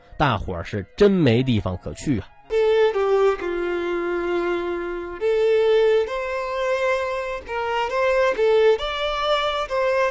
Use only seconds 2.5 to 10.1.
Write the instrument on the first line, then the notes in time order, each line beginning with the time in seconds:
violin
2.50 A4
2.94 G4
3.40 F4
5.19 A4
6.07 C5
7.47 A#4
7.89 C5
8.36 A4
8.78 D5
9.68 C5